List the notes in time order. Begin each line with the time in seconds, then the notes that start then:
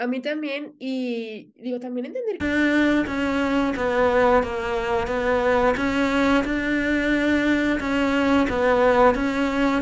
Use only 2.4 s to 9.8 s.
2.40 D4
3.06 C#4
3.76 B3
4.43 A#3
5.07 B3
5.76 C#4
6.44 D4
7.79 C#4
8.49 B3
9.14 C#4